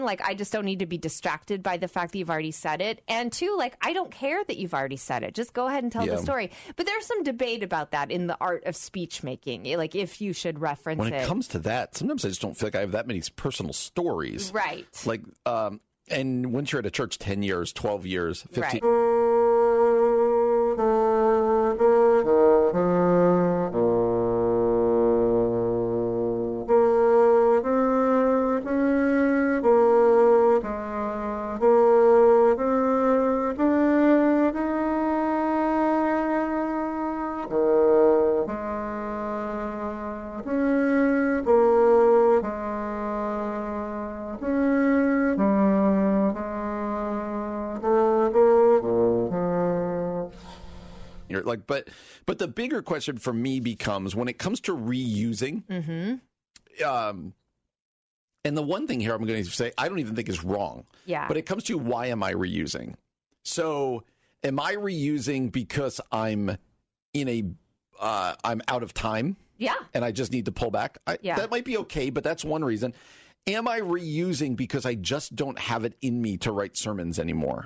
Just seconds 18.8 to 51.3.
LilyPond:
\new Staff \with { instrumentName = "bassoon" } { \time 4/4 \tempo 4 = 61 ais2 a4 ais8 dis8 | f4 ais,2. | ais4 c'4 cis'4 ais4 | gis4 ais4 c'4 d'4 |
dis'2. dis4 | gis2 cis'4 ais4 | gis2 cis'4 g4 | gis4. a8 ais8 ais,8 f4 | }